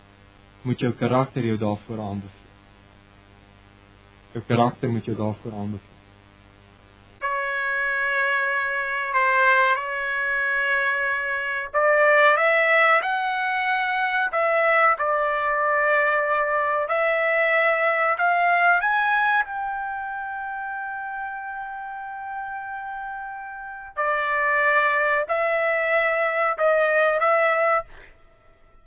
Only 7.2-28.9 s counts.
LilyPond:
\new Staff \with { instrumentName = "trumpet" } { \time 4/4 \tempo 4 = 93 cis''2. c''4 | cis''2. d''4 | e''4 fis''2 e''4 | d''2. e''4~ |
e''4 f''4 gis''4 g''4~ | g''1~ | g''2 d''2 | e''2 dis''4 e''4 | }